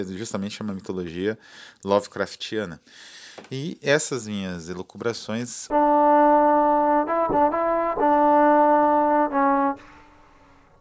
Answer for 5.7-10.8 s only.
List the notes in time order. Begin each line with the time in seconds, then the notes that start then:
5.70 D4
7.07 E4
7.32 D4
7.51 E4
7.99 D4
9.30 C#4